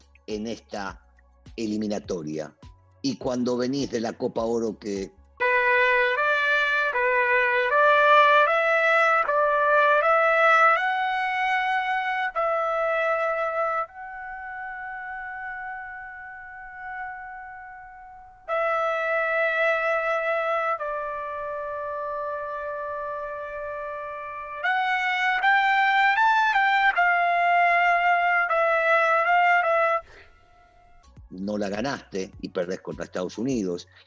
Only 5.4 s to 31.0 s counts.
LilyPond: \new Staff \with { instrumentName = "trumpet" } { \time 4/4 \tempo 4 = 78 b'4 d''4 b'4 d''4 | e''4 d''4 e''4 fis''4~ | fis''4 e''2 fis''4~ | fis''1~ |
fis''4 e''2. | d''1~ | d''4 fis''4 g''4 a''8 g''8 | f''2 e''4 f''8 e''8 | }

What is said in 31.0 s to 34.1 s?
no la ganaste y perdés contra Estados Unidos,